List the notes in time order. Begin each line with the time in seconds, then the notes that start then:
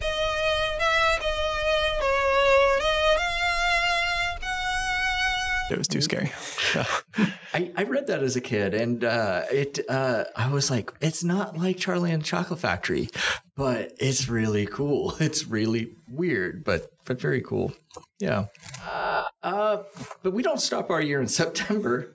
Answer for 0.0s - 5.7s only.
0.01 D#5
0.79 E5
1.20 D#5
2.01 C#5
2.79 D#5
3.17 F5
4.42 F#5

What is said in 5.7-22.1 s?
It was too scary. I, I read that as a kid, and uh, it uh, I was like, it's not like Charlie and the Chocolate Factory, but it's really cool. It's really weird, but but very cool. Yeah. Uh, uh, but we don't stop our year in September.